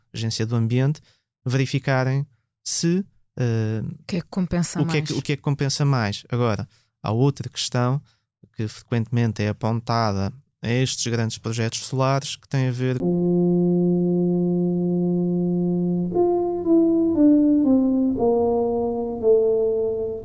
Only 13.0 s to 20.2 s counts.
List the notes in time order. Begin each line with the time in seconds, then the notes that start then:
13.00 F3
16.14 F4
16.64 E4
17.14 D4
17.64 C4
18.18 A#3
19.21 A3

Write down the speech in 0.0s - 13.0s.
Agência do Ambiente, verificarem se Uh, o que é que compensa o mais? Que é que, o que é que compensa mais? Agora, há outra questão que frequentemente é apontada a estes grandes projetos solares que tem a ver